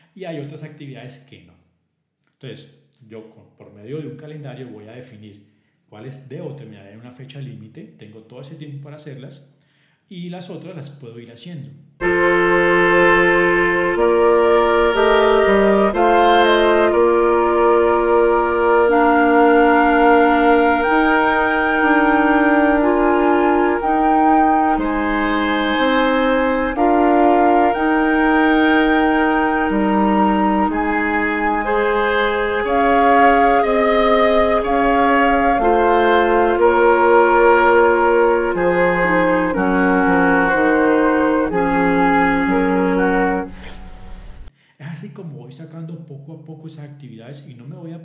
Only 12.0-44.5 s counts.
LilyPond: <<
  \new Staff \with { instrumentName = "flute" } { \time 4/4 \tempo 4 = 61 c''2 d''4 dis''4 | f''8 dis''8 d''2 f''4~ | f''4 g''2 gis''4 | g''4 gis''2 f''4 |
g''2 ais''4 gis''4~ | gis''4 f''4 dis''4 f''4~ | f''4 cis''2 c''4 | ais'4 c''4 gis'4 ais'4 | }
  \new Staff \with { instrumentName = "oboe" } { \time 4/4 a'2 ais'2 | c''4 ais'2.~ | ais'1~ | ais'4 c''2 ais'4~ |
ais'2. gis'4 | c''4 cis''4 dis''4 cis''4 | c''4 ais'2 gis'4 | fis'2 gis'4. fis'8 | }
  \new Staff \with { instrumentName = "clarinet" } { \time 4/4 f'2. g'4 | f'2. d'4~ | d'4 dis'2 f'4 | dis'2. f'4 |
dis'1 | gis'1 | f'2.~ f'8 dis'8 | cis'4 dis'4 cis'2 | }
  \new Staff \with { instrumentName = "bassoon" } { \time 4/4 f2 ais4 a8 g8 | a4 ais2.~ | ais4 dis'4 d'2 | dis'4 gis4 c'4 d'4 |
dis'2 g4 gis4~ | gis4 cis'4 c'4 cis'4 | a4 ais2 f4 | fis8 f8 dis4 f4 fis4 | }
>>